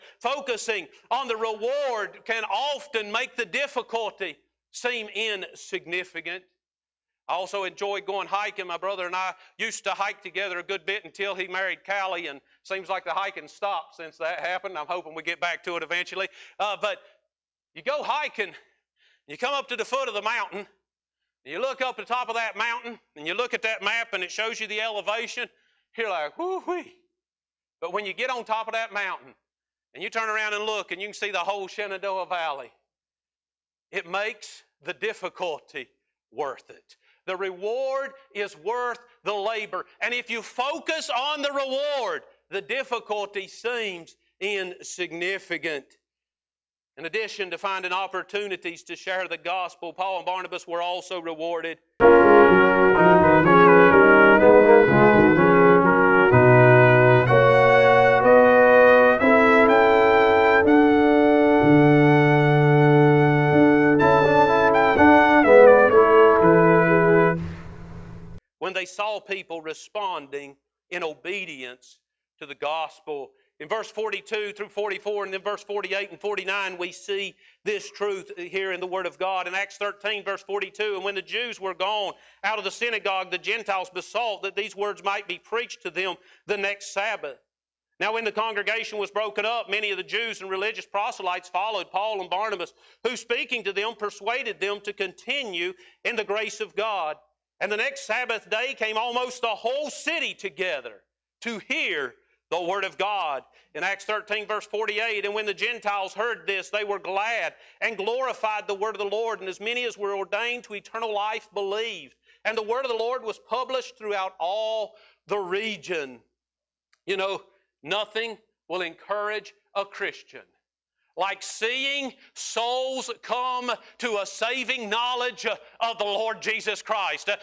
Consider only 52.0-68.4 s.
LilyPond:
<<
  \new Staff \with { instrumentName = "trumpet" } { \time 4/4 \tempo 4 = 125 ais'2~ ais'8 b'8 cis''8 b'8 | ais'4 b'2. | ais'4 b'2 fis''4~ | fis''4 dis''2 e''4 |
g''2 fis''2~ | fis''1~ | fis''4 a''4. g''8 fis''4 | e''8 d''8 cis''4 b'2 | }
  \new Staff \with { instrumentName = "horn" } { \time 4/4 f'4 fis'2 gis'4 | dis'2 f'8 fis'8 gis'4 | fis'2. cis''4~ | cis''4 b'2 a'4~ |
a'1~ | a'1~ | a'1 | b'4 a'2 gis'4 | }
  \new Staff \with { instrumentName = "trombone" } { \time 4/4 cis'2 dis'4 cis'4~ | cis'4 b8 ais8 gis4 cis'4~ | cis'4 dis'2 fis'4~ | fis'2. e'4~ |
e'2 d'2~ | d'1~ | d'4 e'8 d'8 e'4 d'4 | b4 e'2. | }
  \new Staff \with { instrumentName = "tuba" } { \time 4/4 ais8 gis8 fis4 f8 dis8 f4 | g4 gis4 cis8 dis8 f4 | fis4 b,2 ais4~ | ais4 b2 c'4 |
cis'2 d'2 | d1 | d'4 cis'2 d'4 | gis4 a4 e2 | }
>>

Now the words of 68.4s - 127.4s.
when they saw people responding in obedience to the gospel. In verse 42 through 44, and then verse 48 and 49, we see this truth here in the Word of God. In Acts 13, verse 42, and when the Jews were gone out of the synagogue, the Gentiles besought that these words might be preached to them the next Sabbath. Now, when the congregation was broken up, many of the Jews and religious proselytes followed Paul and Barnabas, who, speaking to them, persuaded them to continue in the grace of God. And the next Sabbath day came almost the whole city together to hear the Word of God. In Acts 13, verse 48, and when the Gentiles heard this, they were glad and glorified the Word of the Lord, and as many as were ordained to eternal life believed. And the Word of the Lord was published throughout all the region. You know, nothing will encourage a Christian like seeing souls come to a saving knowledge of the Lord Jesus Christ.